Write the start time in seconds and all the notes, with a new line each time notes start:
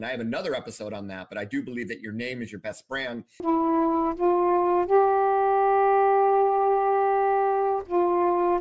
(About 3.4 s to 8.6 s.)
3.40 E4
4.15 F4
4.86 G4
7.86 F4